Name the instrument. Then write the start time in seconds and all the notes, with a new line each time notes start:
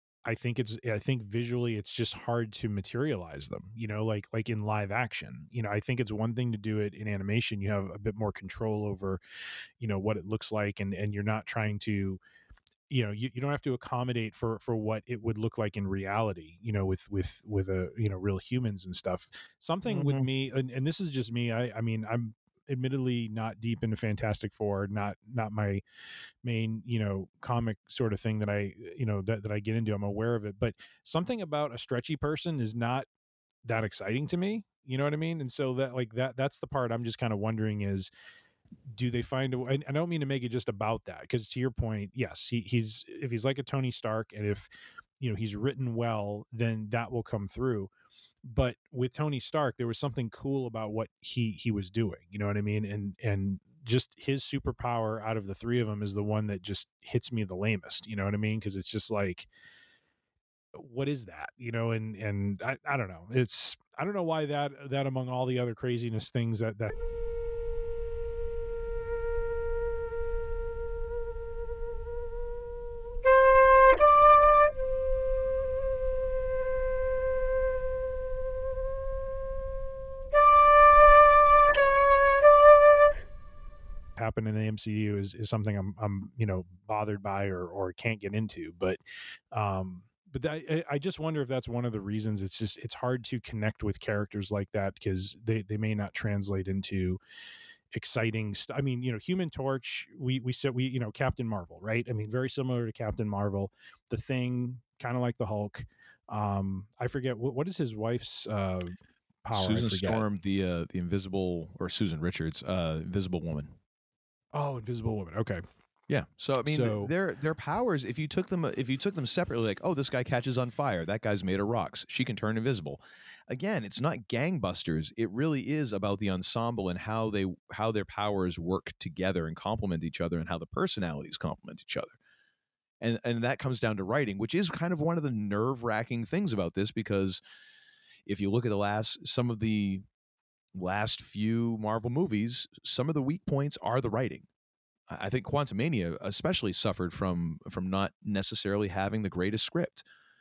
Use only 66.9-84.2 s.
flute
66.90 A#4
73.24 C5
73.99 D5
74.69 C5
80.33 D5
81.76 C#5
82.42 D5